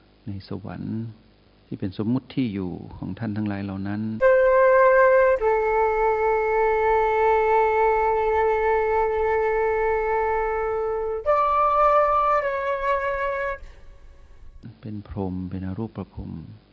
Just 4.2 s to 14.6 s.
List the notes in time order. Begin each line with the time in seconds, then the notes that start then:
4.20 C5
5.40 A4
11.25 D5
12.41 C#5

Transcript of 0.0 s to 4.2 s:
ในสวรรค์ที่เป็นสมมุติที่อยู่ของท่านทั้งหลายเหล่านั้น